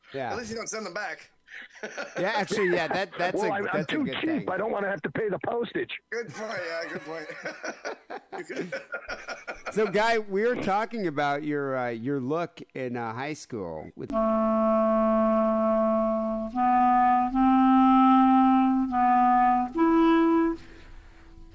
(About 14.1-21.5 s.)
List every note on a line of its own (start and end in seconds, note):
14.10 16.50 A3
16.52 17.30 B3
17.30 18.88 C4
18.88 19.68 B3
19.74 20.54 E4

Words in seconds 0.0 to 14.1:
Yeah. At least you don't send them back. Yeah, actually, yeah, that that's well, a I'm, I'm that's a too good cheap. thing. I don't want to have to pay the postage. Good point. Yeah, good point. So, guy, we were talking about your uh, your look in uh, high school with